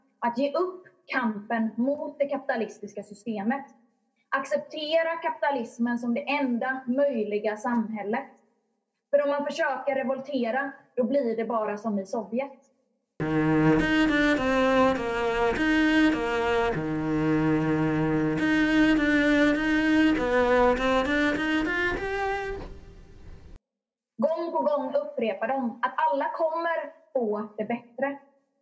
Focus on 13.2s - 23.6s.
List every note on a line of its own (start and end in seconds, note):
13.20 13.79 D#3
13.79 14.09 D#4
14.09 14.37 D4
14.37 14.96 C4
14.96 15.55 A#3
15.56 16.13 D#4
16.13 16.72 A#3
16.74 18.38 D#3
18.38 18.97 D#4
18.97 19.55 D4
19.55 20.14 D#4
20.17 20.77 B3
20.77 21.06 C4
21.06 21.35 D4
21.36 21.65 D#4
21.65 21.95 F4
21.97 22.56 G4